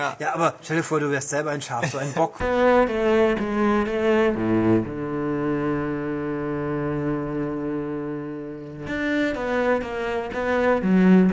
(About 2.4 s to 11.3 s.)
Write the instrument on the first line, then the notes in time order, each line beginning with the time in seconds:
cello
2.40 B3
2.87 A3
3.39 G#3
3.86 A3
4.35 A2
4.85 D3
8.87 D4
9.35 B3
9.81 A#3
10.33 B3
10.82 F#3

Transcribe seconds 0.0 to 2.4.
Ja. Ja. aber stell dir vor, du wärst selber ein Schaf, so ein Bock.